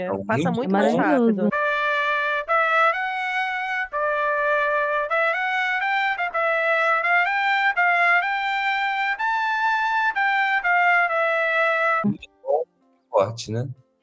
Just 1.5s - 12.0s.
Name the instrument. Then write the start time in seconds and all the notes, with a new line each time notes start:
trumpet
1.51 D5
2.47 E5
2.93 F#5
3.92 D5
5.09 E5
5.33 F#5
5.81 G5
6.17 F5
6.33 E5
7.03 F5
7.25 G5
7.75 F5
8.21 G5
9.18 A5
10.14 G5
10.63 F5
11.08 E5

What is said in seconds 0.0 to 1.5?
Não, Passa muito muito mais maravilhoso.